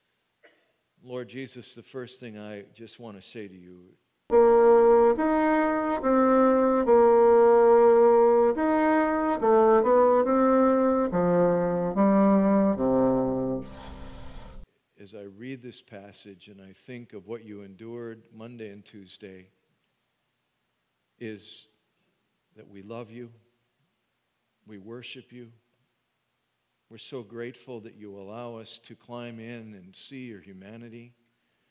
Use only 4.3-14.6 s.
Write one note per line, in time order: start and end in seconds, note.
4.30 5.15 A#3
5.16 6.01 D#4
6.02 6.85 C4
6.85 8.54 A#3
8.55 9.39 D#4
9.40 9.82 A3
9.82 10.24 B3
10.24 11.09 C4
11.11 11.94 F3
11.94 12.75 G3
12.75 13.60 C3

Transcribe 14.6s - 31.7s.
as I read this passage and I think of what you endured Monday and Tuesday is that we love you we worship you. We're so grateful that you allow us to climb in and see your humanity,